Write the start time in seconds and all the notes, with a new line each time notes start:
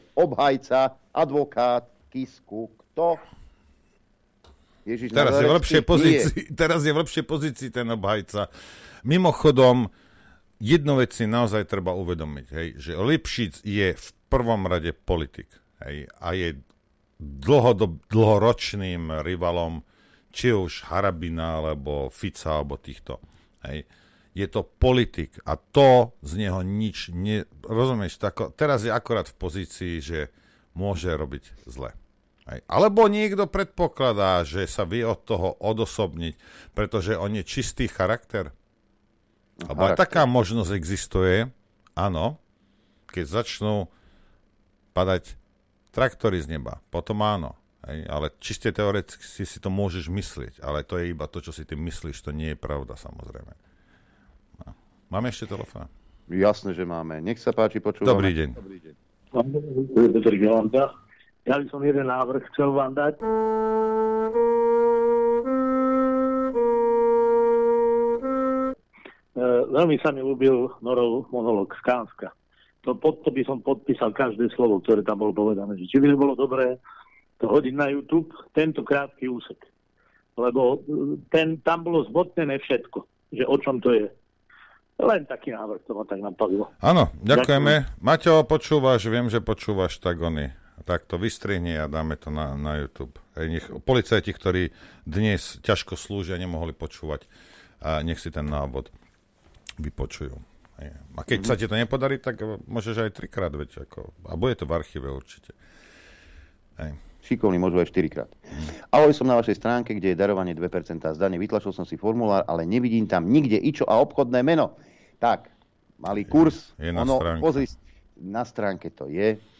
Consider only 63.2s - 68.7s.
63.20 A3
64.31 A#3
65.42 C4
66.52 A#3
68.20 C4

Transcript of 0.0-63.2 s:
obhajca, advokát Kisku, kto? Ježiš teraz je v lepšej pozícii, teraz je v lepšej pozícii ten obhajca. Mimochodom, jednu vec si naozaj treba uvedomiť, hej, že Lipšic je v prvom rade politik hej, a je dlhodob, dlhoročným rivalom či už Harabina, alebo Fica, alebo týchto. Hej. Je to politik a to z neho nič, ne, rozumieš, tako, teraz je akorát v pozícii, že môže robiť zle. Hej. Alebo niekto predpokladá, že sa vie od toho odosobniť, pretože on je čistý charakter. Alebo aj Charakter. taká možnosť existuje, áno, keď začnú padať traktory z neba, potom áno. Hej, ale čiste teoreticky si, si to môžeš myslieť, ale to je iba to, čo si ty myslíš, to nie je pravda samozrejme. No. Máme ešte telefón? Jasné, že máme. Nech sa páči, počúvame. Dobrý deň. Dobrý deň. Ja by som jeden návrh chcel vám dať.